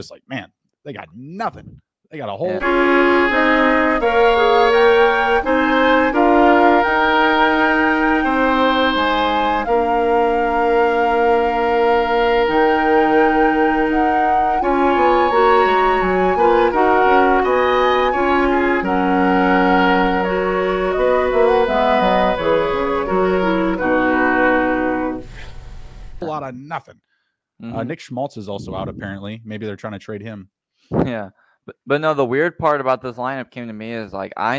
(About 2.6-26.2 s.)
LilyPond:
<<
  \new Staff \with { instrumentName = "flute" } { \time 4/4 \tempo 4 = 85 cis''4 dis''4 f''4 g''4 | gis''4 f''4 g''2~ | g''4 gis''4 f''2~ | f''2 g''2 |
fis''4 gis''4 ais''4 gis''4 | fis''4 gis''2 fis''4~ | fis''4 cis''4 dis''8 e''16 fis''16 e''8 dis''8 | cis''2 b'2 | }
  \new Staff \with { instrumentName = "oboe" } { \time 4/4 gis'2 cis''2 | c''4 ais'2. | c''2 ais'2~ | ais'1~ |
ais'4 cis''2~ cis''8 b'8 | ais'4 dis''4 cis''8 gis'8 ais'4~ | ais'2 b'2~ | b'4 ais'4 fis'2 | }
  \new Staff \with { instrumentName = "clarinet" } { \time 4/4 f'4 dis'4 ais'8 gis'8 ais'4 | dis'4 f'4 dis'2~ | dis'2 d'2~ | d'2 dis'2~ |
dis'4 f'4 fis'4. f'8 | fis'2 f'4 cis'4~ | cis'4 fis'2 b4 | gis'4 fis'8 e'8 dis'2 | }
  \new Staff \with { instrumentName = "bassoon" } { \time 4/4 cis'4 c'4 ais2 | c'4 d'4 dis'2 | c'4 gis4 ais2~ | ais2 dis2 |
dis'4 cis'8 b8 ais8 gis8 fis8 ais8 | dis'8 cis'8 b4 cis'4 fis4~ | fis2 b8 ais8 gis8 fis8 | e8 cis8 fis4 b,2 | }
>>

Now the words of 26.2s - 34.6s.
lot of nothing. Uh, Mhm. Nick Schmaltz is also out apparently. Maybe they're trying to trade him. Yeah. But but no, the weird part about this lineup came to me is like I